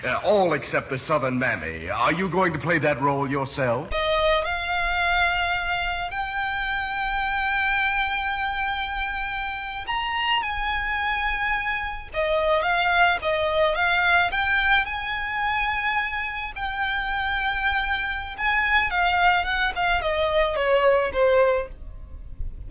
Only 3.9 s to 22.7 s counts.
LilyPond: \new Staff \with { instrumentName = "violin" } { \time 4/4 \tempo 4 = 108 dis''4 f''2. | g''1~ | g''2~ g''8. ais''4 gis''16~ | gis''2~ gis''8. dis''4 f''16~ |
f''8. dis''4 f''4 g''4 gis''16~ | gis''2~ gis''8. g''4~ g''16~ | g''2 gis''4 f''4 | fis''8 f''8 dis''4 cis''4 c''4 | }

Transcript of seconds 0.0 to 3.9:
Uh, all except the Southern Mammy. Are you going to play that role yourself?